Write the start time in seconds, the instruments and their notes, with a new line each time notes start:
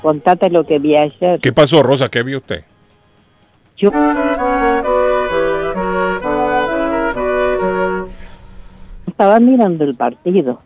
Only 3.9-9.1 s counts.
3.90 clarinet D4, bassoon D4, oboe A4, flute F#5
4.13 bassoon C#4, oboe B4, flute E5
4.36 bassoon B3, clarinet C#4, oboe C#5, flute F#5
4.59 bassoon A#3
4.82 bassoon B3, clarinet F#4, oboe B4, flute D5
5.27 bassoon E3, clarinet G4, flute C#5
5.52 flute D5
5.62 flute E5
5.73 bassoon F#3, clarinet F#4, oboe A#4, flute C#5
6.20 bassoon D3, clarinet B3, oboe B4, flute F#5
6.66 bassoon C#3, clarinet E4, flute E5
6.91 oboe A#4
7.11 bassoon B2, clarinet F#4, oboe B4, flute D5
7.57 bassoon F#3, oboe A#4, flute C#5